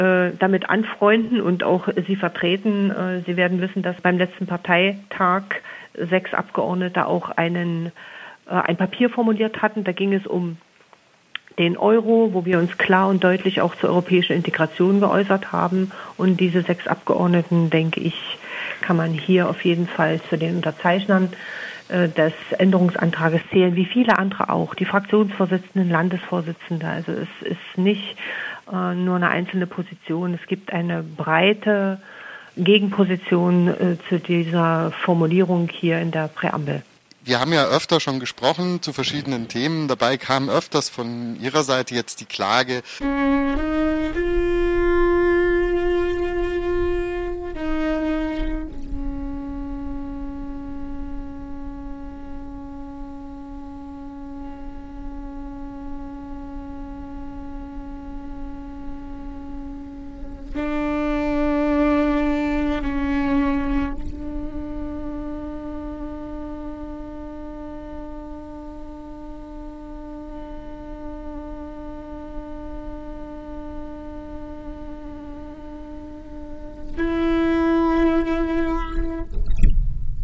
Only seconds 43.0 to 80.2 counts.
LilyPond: \new Staff \with { instrumentName = "viola" } { \time 4/4 \tempo 4 = 53 cis'8 dis'8 f'2. | dis'4 cis'2.~ | cis'1~ | cis'2.~ cis'8 d'8~ |
d'4. cis'4 d'4.~ | d'1~ | d'1~ | d'2 e'2 | }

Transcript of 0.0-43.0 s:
damit anfreunden und auch sie vertreten. Äh, sie werden wissen, dass beim letzten Parteitag sechs Abgeordnete auch einen, ein Papier formuliert hatten. Da ging es um den Euro, wo wir uns klar und deutlich auch zur europäischen Integration geäußert haben. Und diese sechs Abgeordneten, denke ich, kann man hier auf jeden Fall zu den Unterzeichnern äh, des Änderungsantrages zählen, wie viele andere auch, die Fraktionsvorsitzenden, Landesvorsitzende. Also es ist nicht äh, nur eine einzelne Position, es gibt eine breite Gegenposition äh, zu dieser Formulierung hier in der Präambel. Wir haben ja öfter schon gesprochen zu verschiedenen Themen. Dabei kam öfters von Ihrer Seite jetzt die Klage,